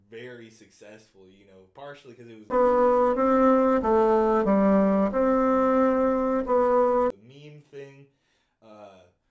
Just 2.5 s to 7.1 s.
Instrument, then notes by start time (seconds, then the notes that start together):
bassoon
2.50 B3
3.15 C4
3.82 A3
4.44 G3
5.11 C4
6.46 B3